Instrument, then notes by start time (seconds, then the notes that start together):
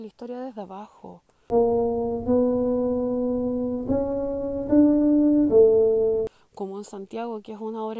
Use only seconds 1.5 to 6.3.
tuba
1.50 A#3
2.26 B3
3.88 C#4
4.69 D4
5.49 A3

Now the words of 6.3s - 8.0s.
como en Santiago, que es una obra